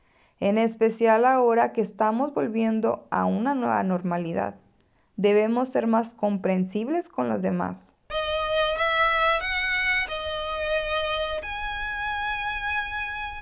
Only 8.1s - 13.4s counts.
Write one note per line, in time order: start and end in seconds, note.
8.10 8.77 D#5
8.77 9.40 E5
9.40 10.07 F#5
10.08 11.41 D#5
11.42 13.42 G#5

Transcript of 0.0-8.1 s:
en especial ahora que estamos volviendo a una nueva normalidad. Debemos ser más comprensibles con los demás,